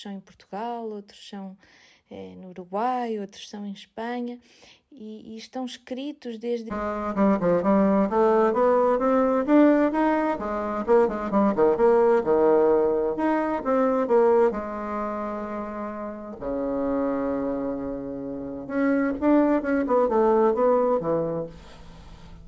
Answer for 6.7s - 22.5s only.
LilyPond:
\new Staff \with { instrumentName = "bassoon" } { \time 4/4 \tempo 4 = 130 gis4 g8 f8 g4 a4 | b4 c'4 d'4 dis'4 | gis4 ais8 gis8 g8 dis8 ais4 | dis2 dis'4 c'4 |
ais4 gis2.~ | gis4 cis2.~ | cis2 cis'4 d'4 | cis'8 b8 a4 b4 e4 | }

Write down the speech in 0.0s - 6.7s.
são em Portugal, outros são é, no Uruguai, outros são em Espanha, e, e, estão escritos desde